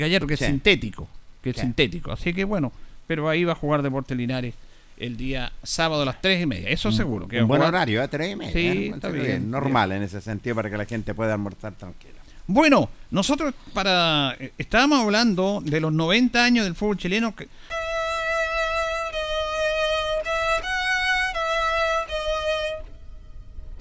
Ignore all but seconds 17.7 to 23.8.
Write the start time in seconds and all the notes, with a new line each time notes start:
17.70 E5
19.12 D#5
20.24 E5
20.62 F#5
21.33 E5
22.08 D#5